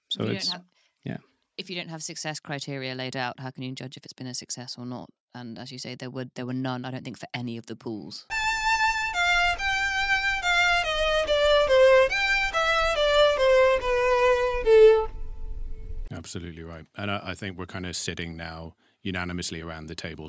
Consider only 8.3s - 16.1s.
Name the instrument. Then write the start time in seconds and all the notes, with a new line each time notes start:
violin
8.30 A5
9.13 F5
9.58 G5
10.42 F5
10.83 D#5
11.27 D5
11.67 C5
12.09 G5
12.53 E5
12.95 D5
13.37 C5
13.80 B4
14.63 A4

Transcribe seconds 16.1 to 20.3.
Absolutely right, and I, I, think we're kind of sitting now unanimously around the table